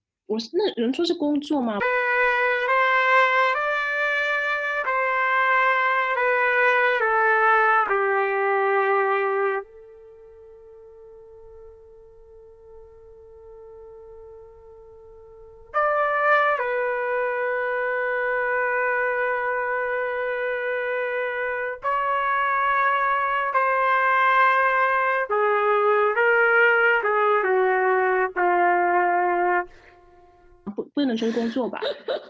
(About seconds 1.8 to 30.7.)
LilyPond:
\new Staff \with { instrumentName = "trumpet" } { \time 4/4 \tempo 4 = 69 b'4 c''4 d''4. c''8~ | c''4 b'4 a'4 g'4~ | g'4 a'2.~ | a'1 |
d''4 b'2.~ | b'2. cis''4~ | cis''4 c''2 gis'4 | ais'4 gis'8 fis'4 f'4. | }